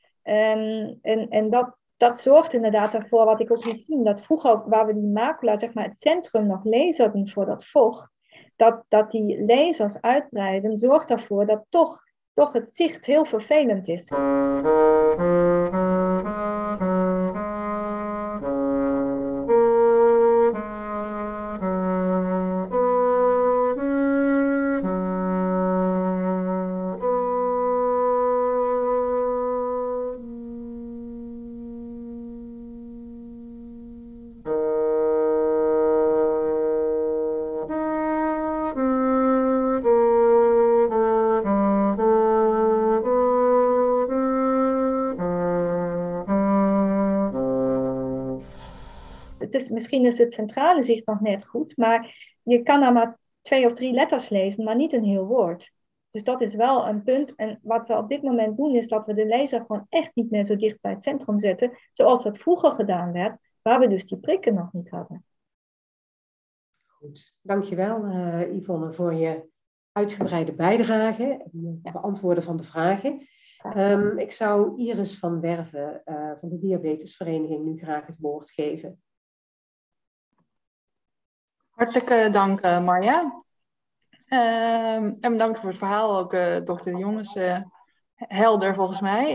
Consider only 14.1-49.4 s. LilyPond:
\new Staff \with { instrumentName = "bassoon" } { \time 4/4 \tempo 4 = 56 cis8 dis8 f8 fis8 gis8 fis8 gis4 | cis4 ais4 gis4 fis4 | b4 cis'4 fis2 | b2. ais4~ |
ais2. dis4~ | dis2 dis'4 c'4 | ais4 a8 g8 a4 b4 | c'4 f4 g4 c4 | }